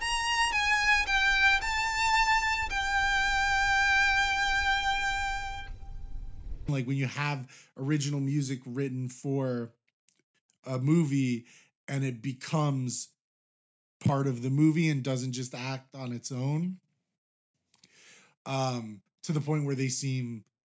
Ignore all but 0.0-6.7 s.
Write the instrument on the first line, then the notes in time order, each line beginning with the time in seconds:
violin
0.00 A#5
0.52 G#5
1.06 G5
1.61 A5
2.70 G5